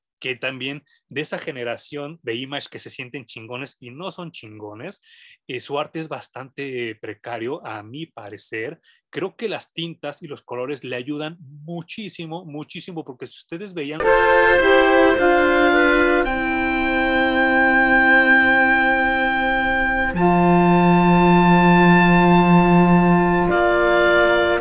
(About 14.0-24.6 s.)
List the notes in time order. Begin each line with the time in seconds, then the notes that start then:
14.00 F4 A4 C5
14.59 E4 G4
15.15 D4 F4 F5
15.72 B4
16.24 C4 E4 C5 G5
20.13 F3 F4 A5
23.48 A#3 D5 F5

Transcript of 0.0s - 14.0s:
que también de esa generación de Image que se sienten chingones y no son chingones, eh, su arte es bastante precario, a mi parecer. Creo que las tintas y los colores le ayudan muchísimo, muchísimo, porque si ustedes veían